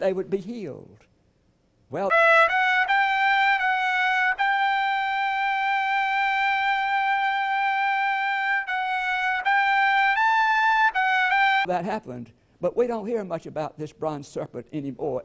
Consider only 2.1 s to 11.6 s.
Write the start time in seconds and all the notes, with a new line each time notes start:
2.10 E5
2.48 F#5
2.88 G5
3.59 F#5
4.38 G5
8.67 F#5
9.44 G5
10.15 A5
10.94 F#5
11.30 G5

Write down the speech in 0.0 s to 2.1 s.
they would be healed. Well,